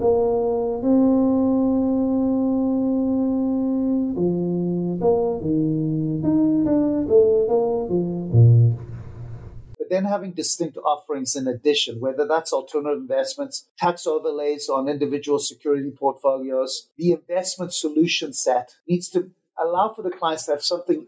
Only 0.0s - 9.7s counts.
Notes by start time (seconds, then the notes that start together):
0.00 A#3
0.82 C4
4.16 F3
5.00 A#3
5.40 D#3
6.23 D#4
6.65 D4
7.08 A3
7.48 A#3
7.88 F3
8.32 A#2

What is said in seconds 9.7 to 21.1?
But then having distinct offerings in addition, whether that's alternative investments, tax overlays on individual security portfolios, the investment solution set needs to allow for the clients to have something